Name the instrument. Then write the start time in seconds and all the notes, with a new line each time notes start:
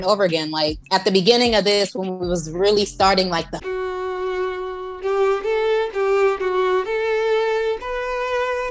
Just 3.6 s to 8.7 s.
violin
3.63 F#4
5.02 G4
5.43 A4
5.93 G4
6.40 F#4
6.85 A4
7.81 B4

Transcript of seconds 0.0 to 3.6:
over again, like at the beginning of this, when we was really starting like the